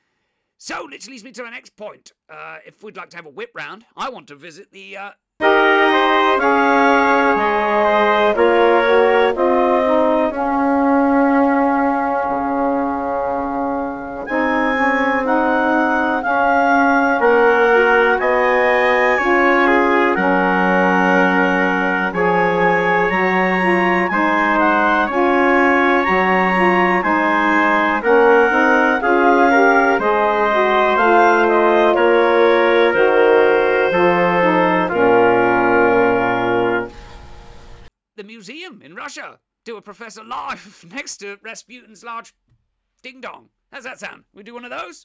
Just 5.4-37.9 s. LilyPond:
<<
  \new Staff \with { instrumentName = "clarinet" } { \time 4/4 \tempo 4 = 61 dis''4 f''4 dis''4 cis''4 | dis''4 f''2.~ | f''4 gis''4 fis''4 f''4 | fis''4 gis''2 fis''4~ |
fis''4 gis''4 ais''4 gis''8 fis''8 | gis''4 ais''4 gis''4 fis''4 | f''4 dis''4 f''8 dis''8 cis''4 | c''2 ais'2 | }
  \new Staff \with { instrumentName = "trumpet" } { \time 4/4 ais'8 c''8 cis''4. c''8 ais'4 | gis'1~ | gis'1 | ais'4 dis''4 cis''8 gis'8 ais'4~ |
ais'4 cis''2 c''4 | cis''2 c''4 ais'4 | gis'8 ais'8 c''2 ais'4~ | ais'4 a'4 f'2 | }
  \new Staff \with { instrumentName = "saxophone" } { \time 4/4 g'4 gis'2 f'8 fis'8 | f'8 dis'8 cis'2.~ | cis'4 dis'8 cis'8 dis'4 cis'4~ | cis'8 fis'4. f'4 cis'4~ |
cis'4 gis'4 fis'8 f'8 dis'4 | f'4 fis'8 f'8 dis'4 cis'8 dis'8 | f'8 g'8 gis'8 fis'8 f'2 | fis'4 f'8 dis'8 cis'2 | }
  \new Staff \with { instrumentName = "bassoon" } { \time 4/4 dis'4 cis'4 gis4 ais4 | c'4 cis'2 cis4~ | cis4 c'2 cis'4 | ais4 b4 cis'4 fis4~ |
fis4 f4 fis4 gis4 | cis'4 fis4 gis4 ais8 c'8 | cis'4 gis4 a4 ais4 | dis4 f4 ais,2 | }
>>